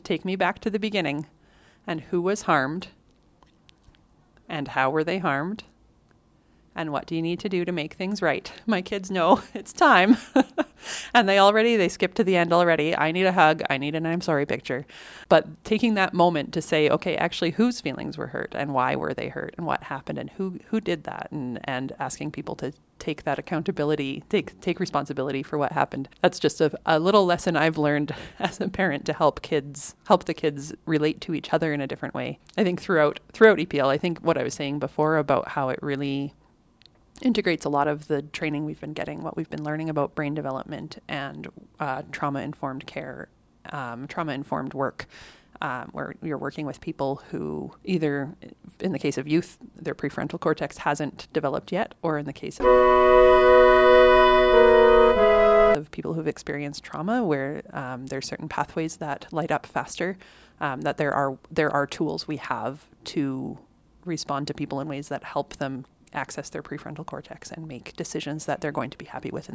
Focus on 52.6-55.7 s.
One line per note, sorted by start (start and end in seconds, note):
52.60 54.50 B3
52.60 55.13 F#4
52.60 55.75 B4
52.60 55.14 D#5
54.51 55.14 A#3
55.13 55.75 G#3
55.13 55.75 G#4
55.13 55.75 E5